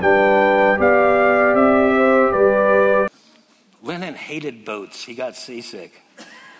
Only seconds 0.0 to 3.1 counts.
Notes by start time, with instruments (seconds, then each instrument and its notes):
0.00 tuba G3, trombone D4, horn B4, trumpet G5
0.77 tuba B3, trombone G4, horn D5, trumpet F5
1.54 tuba C4, trumpet E5
1.96 horn C5
2.31 tuba G3, horn B4, trumpet D5